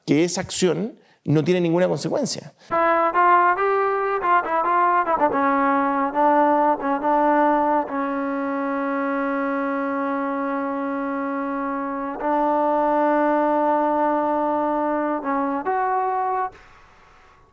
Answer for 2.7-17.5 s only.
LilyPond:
\new Staff \with { instrumentName = "trombone" } { \time 4/4 \tempo 4 = 139 e'4 f'4 g'4. f'8 | e'8 f'4 e'16 d'16 cis'2 | d'4. cis'8 d'2 | cis'1~ |
cis'1~ | cis'2 d'2~ | d'1~ | d'4 cis'4 fis'2 | }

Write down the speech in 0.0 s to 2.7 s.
Que esa acción no tiene ninguna consecuencia,